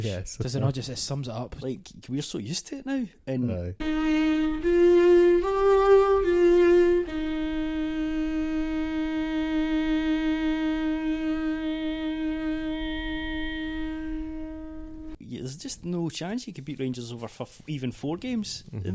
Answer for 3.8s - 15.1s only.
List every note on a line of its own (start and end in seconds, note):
3.80 4.61 D#4
4.62 5.42 F4
5.42 6.23 G4
6.23 7.04 F4
7.07 15.15 D#4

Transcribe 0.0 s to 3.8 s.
Yes, does it not just it sums it up? Like we're so used to it now, and Aye.